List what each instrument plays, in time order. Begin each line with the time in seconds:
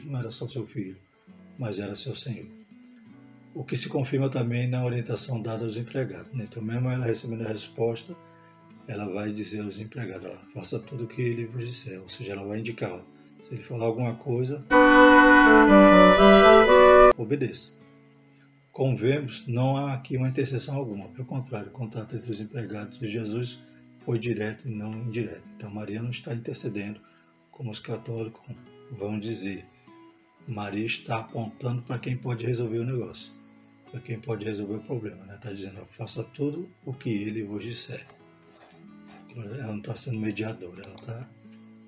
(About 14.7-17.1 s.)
14.70 bassoon B3, clarinet D4, oboe F#4, flute B4
15.44 bassoon A3
15.66 bassoon G3, oboe B4, flute D5
15.91 bassoon F#3
16.15 bassoon G3, clarinet G4, flute E5
16.43 bassoon A3
16.65 bassoon B3, clarinet F#4, flute D5